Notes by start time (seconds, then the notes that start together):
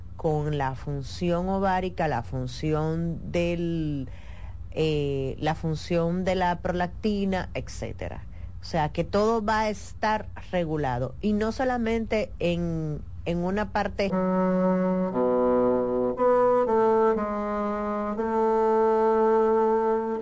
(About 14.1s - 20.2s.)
14.10 F#3
15.11 B2
16.16 B3
16.66 A3
17.15 G#3
18.16 A3